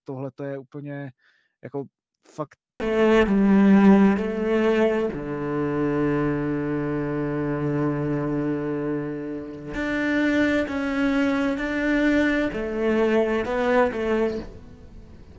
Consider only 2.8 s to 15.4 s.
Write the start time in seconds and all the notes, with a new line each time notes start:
2.80 A3
3.26 G3
4.17 A3
5.13 D3
9.74 D4
10.68 C#4
11.57 D4
12.53 A3
13.45 B3
13.92 A3